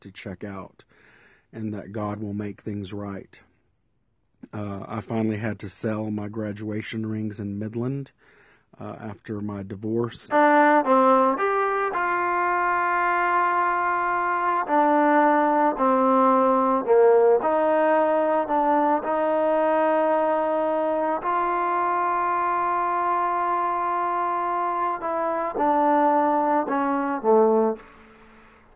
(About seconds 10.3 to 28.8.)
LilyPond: \new Staff \with { instrumentName = "trombone" } { \time 4/4 \tempo 4 = 110 d'4 c'4 g'4 f'4~ | f'1 | d'2 c'2 | ais4 dis'2 d'4 |
dis'1 | f'1~ | f'2. e'4 | d'2 cis'4 a4 | }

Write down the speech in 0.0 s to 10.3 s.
to check out, and that God will make things right. Uh, I finally had to sell my graduation rings in Midland uh, after my divorce,